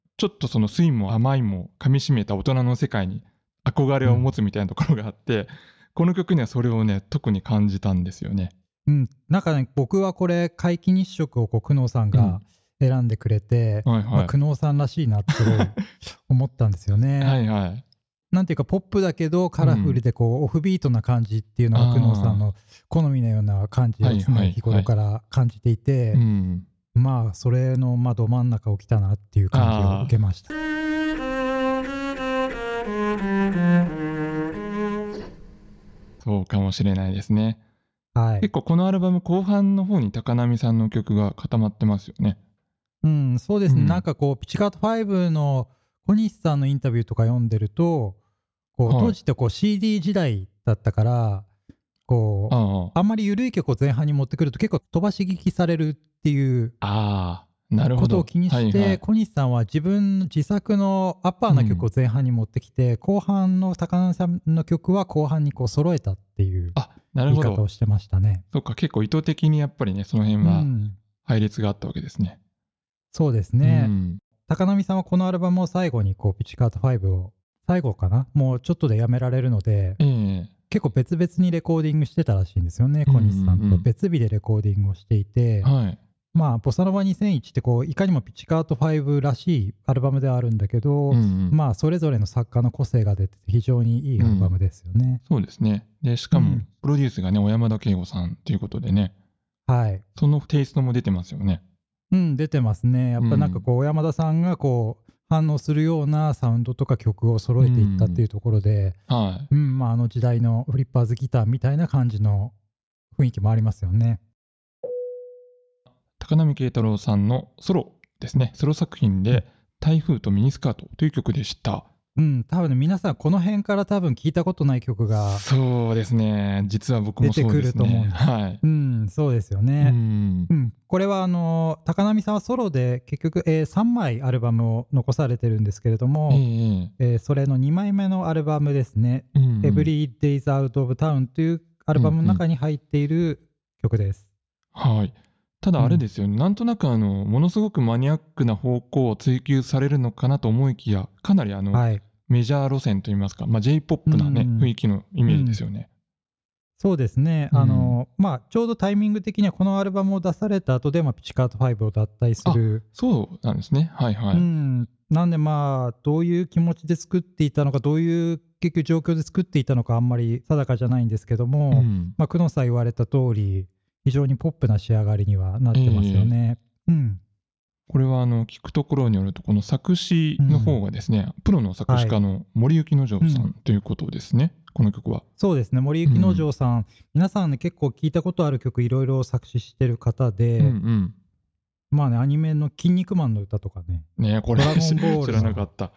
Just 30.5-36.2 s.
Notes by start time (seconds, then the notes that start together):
30.50 D#4
31.17 C4
31.85 C#4
32.17 C4
32.53 A#3
32.85 G#3
33.19 G3
33.53 F3
33.86 D#3
34.53 G#3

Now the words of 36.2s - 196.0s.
そうかもしれないですね。はい結。構このアルバム後半の方に高波さんの曲が固まってますよね。うん、そうですね。うんなんかこう、ピチカート5の 小西さんのインタビューとか読んでると、こう、はい当時ってこう CD 時代だったから、こう、あんまり緩い曲を前半に持ってくると結構飛ばし聞きされるっていうああ、なるほど。ことを気にして、はいはい小西さんは自分の自作のアッパーな曲を前半に持ってきて、後半の高野さんの曲は後半にこう揃えたっていうあ、なるほど言い方を。してましたね。そっか、結構意図的にやっぱりね、その辺うはん、配列があったわけですね。そうですね。うん。高波さんはこのアルバムを最後にこうピチカート5を 最後かな？もうちょっとでやめられるのでええ。結構別々にレコーディングしてたらしいんですよねうんうんうん。小西さんと。別日でレコーディングをしていて、はい。まあボサノバ2001ってこういかにもピチカート5らしいアルバムではあるんだけど、うんうん。まあそれぞれの作家の個性が出てて非常にいいアルバムですよね、そうですね。で、しかもうん、プロデュースがね、小山田圭吾さんということでね、はい。そのテイストも出てますよね。うん出てますねやっぱなんかこう山田さんがこう反応するようなサウンドとか曲を揃えていったっていうところで、はい。うん、まあ、あの時代のフリッパーズギターみたいな感じの雰囲気もありますよね。高波慶太郎さんのソロですね。ソロ作品で、台風とミニスカートという曲でした。うん、多分ね、皆さんこの辺から多分聞いたことない曲が、そうですね。実は僕もそうですね。出てくると思うんですはい。うん、そうですようね。んう。ん、これはあの、高波さんはソロで結局、え3枚アルバムを残されてるんですけれども、えええーそれの2枚目のアルバムですね、うん Every Days Out of Town というアルバムの中に入っている 曲です。はい。ただあれですよね、なんとなくあの、ものすごくマニアックな方向を追求されるのかなと思いきや、かなりあの、はい。メジャー路線といいますか、まあ、J-POP なね、うん雰囲気のイメージですよね。そうですね。うんあの、まあ、ちょうどタイミング的にはこのアルバムを出された後で、まあ、ピチカート5を脱退する。そうなんですね。はいはい。うん。なんでまあ、どういう気持ちで作っていたのか、どういう結局状況で作っていたのかあんまり定かじゃないんですけども、うんまあ、久野さん言われた通り、非常にポップな仕上がりにはなってますよね。うん。これはあの、聞くところによると、この作詞の方がですね、プロの作詞家の森幸之丞さうんということですね、この曲は。そうですね。森幸之丞さん、皆さんね、結構聞いたことある曲いろいろ作詞してる方で、うんうん。まあね、アニメの「筋肉マン」の歌とかね、ねこれドラゴンボールの 知らなかった。